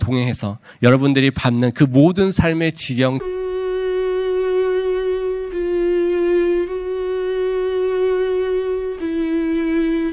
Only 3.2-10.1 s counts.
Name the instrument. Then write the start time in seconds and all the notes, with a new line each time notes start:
viola
3.20 F#4
5.52 F4
6.67 F#4
9.00 E4